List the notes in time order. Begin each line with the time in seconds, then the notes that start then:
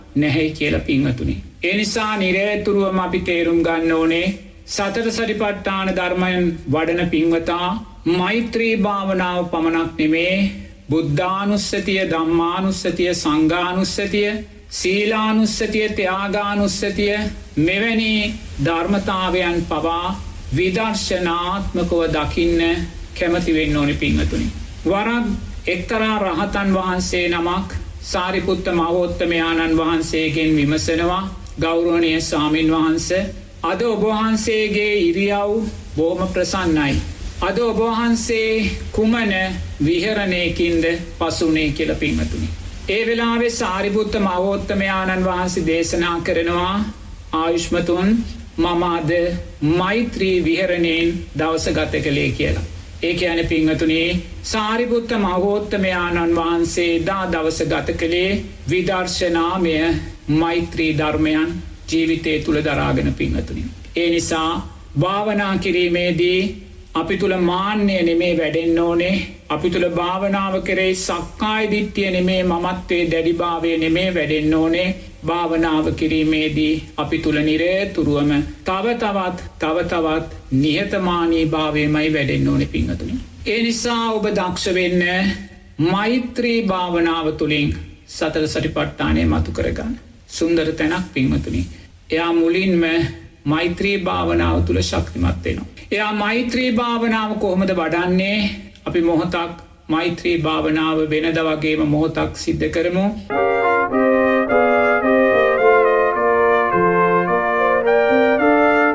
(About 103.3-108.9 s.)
103.30 C#4 G4 A#4 F5
103.62 F4
103.90 C4 G4 C5 D#5
104.45 B3 G#4 D5 F5
105.01 C4 G4 C5 D#5
105.32 A#3
105.57 A3 F4 F5
105.84 D#5
106.14 A#3 A#4 D5
106.70 F3 A4 C5
107.26 A#3 A#4 D5
107.58 C5
107.82 A#4 D5 G5
108.09 C4
108.37 D4 A4 F5